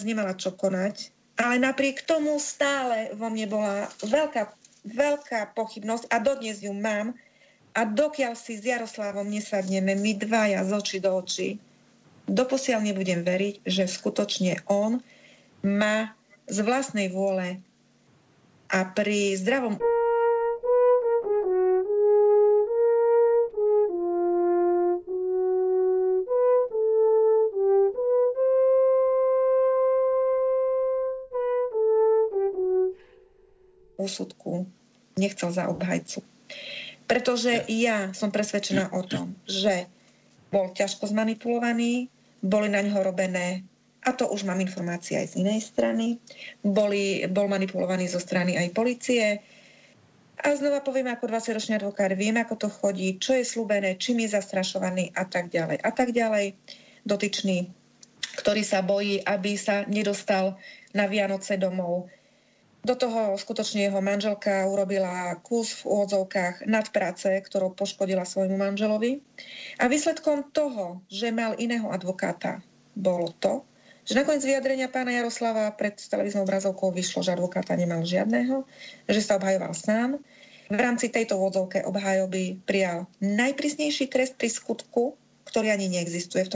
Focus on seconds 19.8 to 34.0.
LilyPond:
\new Staff \with { instrumentName = "horn" } { \time 4/4 \tempo 4 = 146 ais'2 b'4 ais'8 gis'8 | fis'4 gis'2 ais'4~ | ais'4 gis'4 f'2~ | f'8. fis'2. b'16~ |
b'8. a'2 g'4 b'16~ | b'8. c''2.~ c''16~ | c''1 | b'4 a'4. g'8 fis'4 | }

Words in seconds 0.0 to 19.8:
nemala čo konať, ale napriek tomu stále vo mne bola veľká, veľká pochybnosť a dodnes ju mám, a dokiaľ si s Jaroslavom nesadneme my dvaja z očí do očí, doposiaľ nebudem veriť, že skutočne on má z vlastnej vôle a pri zdravom